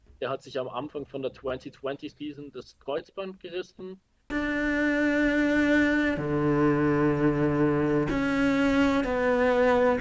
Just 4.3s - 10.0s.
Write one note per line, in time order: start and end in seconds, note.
4.30 6.17 D4
6.17 8.07 D3
8.09 9.04 C#4
9.04 9.99 B3